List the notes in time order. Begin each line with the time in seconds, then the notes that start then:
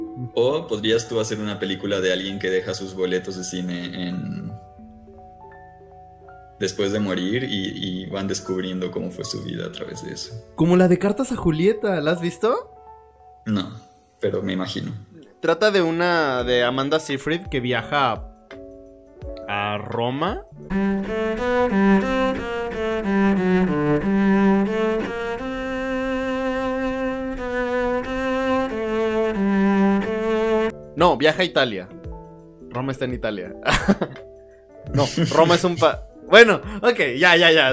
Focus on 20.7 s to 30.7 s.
20.70 G3
21.07 A3
21.38 B3
21.70 G3
22.01 C4
22.37 A#3
22.74 A3
23.03 G3
23.37 F#3
23.67 D3
24.02 G3
24.66 A3
25.06 A#3
25.38 C4
27.37 B3
28.05 C4
28.70 A3
29.34 G3
30.04 A3